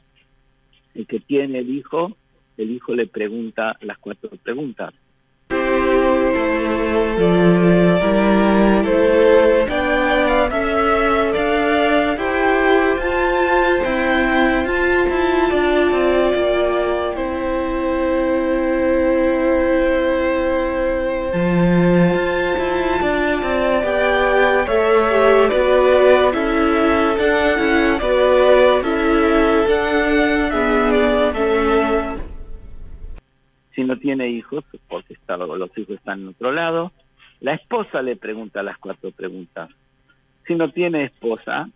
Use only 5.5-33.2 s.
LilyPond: <<
  \new Staff \with { instrumentName = "violin" } { \time 4/4 \tempo 4 = 72 c''2 d''2 | c''4 g''8. f''16 e''4 f''4 | g''4 a''4 g''4 a''4~ | a''4 g''2.~ |
g''2. a''4~ | a''2 g''4 e''4 | d''4 e''4 fis''4 d''4 | e''4 fis''4 e''8 d''8 e''4 | }
  \new Staff \with { instrumentName = "violin" } { \time 4/4 g'4 a'2 ais'4 | a'4 d''4 e''4 d''4 | c''1 | d''2 c''2~ |
c''1~ | c''4 d''2 cis''4 | b'4 a'2 b'4 | a'2 gis'4 a'4 | }
  \new Staff \with { instrumentName = "viola" } { \time 4/4 e'2 f'4 e'4~ | e'4 d'4 a'2 | g'4 f'4 c'4 f'4~ | f'2 e'2~ |
e'2. f'4~ | f'2 g'4 a'8 g'8 | fis'4 e'4 d'8 e'8 fis'4 | e'4 d'4 b4 cis'4 | }
  \new Staff \with { instrumentName = "cello" } { \time 4/4 c'4 a4 f4 g4 | a4 b4 cis'4 d'4 | e'4 f'4 e'4 f'8 e'8 | d'8 c'8 ais4 c'2~ |
c'2. f4 | f'8 e'8 d'8 c'8 b4 a4 | b4 cis'4 d'8 cis'8 b4 | cis'4 d'2 a4 | }
>>